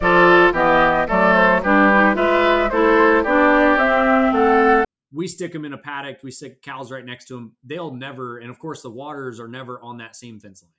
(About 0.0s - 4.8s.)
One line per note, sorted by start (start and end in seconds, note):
0.00 0.51 F3
0.00 0.54 F4
0.00 0.53 A4
0.00 0.51 D5
0.51 1.05 E3
0.51 1.07 B3
0.51 1.07 G4
0.51 1.08 D#5
1.07 1.64 F#3
1.07 1.61 A3
1.07 1.61 A4
1.07 1.33 D5
1.33 1.60 C5
1.62 2.16 G3
1.62 1.92 D4
1.62 2.16 G4
1.62 2.15 B4
1.93 2.14 D#4
2.14 2.70 G#3
2.14 2.68 F4
2.14 2.70 B4
2.14 2.69 E5
2.69 3.24 A3
2.69 3.25 E4
2.69 3.23 A4
2.69 3.23 C5
3.23 3.76 B3
3.23 3.79 D4
3.23 4.31 G4
3.23 3.78 D5
3.76 4.30 C4
3.76 4.85 C4
3.76 4.32 E5
4.32 4.85 A3
4.32 4.85 A4
4.32 4.85 F#5